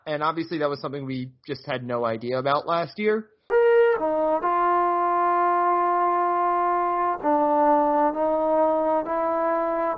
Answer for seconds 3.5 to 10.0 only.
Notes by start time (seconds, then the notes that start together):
3.50 A#4
3.99 D#4
4.41 F4
7.22 D4
8.13 D#4
9.04 E4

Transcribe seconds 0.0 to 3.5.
And obviously, that was something we just had no idea about last year.